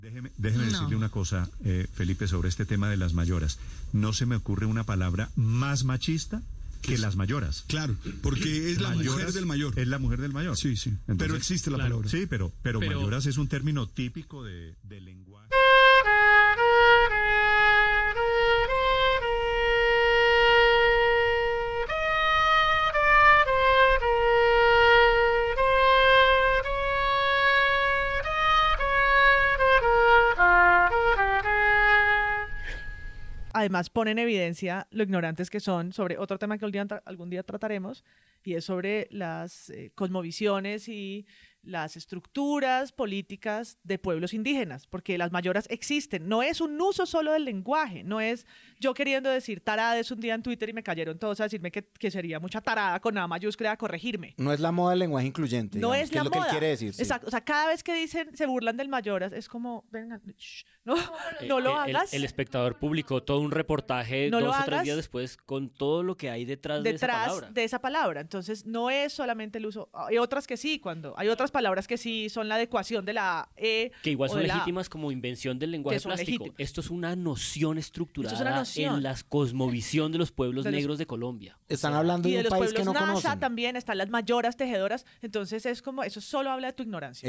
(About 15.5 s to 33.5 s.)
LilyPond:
\new Staff \with { instrumentName = "oboe" } { \time 4/4 \tempo 4 = 113 c''4 gis'4 ais'4 gis'4~ | gis'4 ais'4 c''4 ais'4~ | ais'1 | dis''2 d''4 c''4 |
ais'2. c''4~ | c''4 cis''2. | dis''4 cis''4. c''8 ais'4 | f'4 ais'8 g'8 gis'2 | }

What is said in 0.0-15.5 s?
Déjeme, decirle una cosa, eh, Felipe, sobre este tema de las mayoras. No se me ocurre una palabra más machista que las mayoras. Claro, porque es la mujer del mayor. Es la mujer del mayor. Sí, sí. pero existe la palabra. Sí, pero, pero, mayoras es un término típico de, lenguaje.